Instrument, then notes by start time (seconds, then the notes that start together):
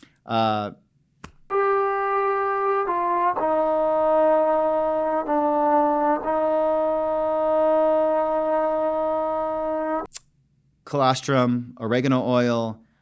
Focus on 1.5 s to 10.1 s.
trombone
1.50 G4
2.86 F4
3.39 D#4
5.25 D4
6.24 D#4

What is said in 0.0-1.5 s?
Uh,